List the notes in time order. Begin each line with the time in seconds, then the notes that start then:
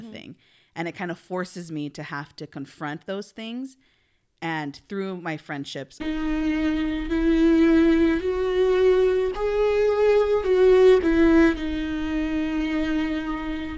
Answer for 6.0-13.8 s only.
6.00 D#4
7.09 E4
8.20 F#4
9.35 G#4
10.44 F#4
11.02 E4
11.56 D#4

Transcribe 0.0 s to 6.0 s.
a mm-hmm. thing. And it kind of forces me to have to confront those things. And through my friendships,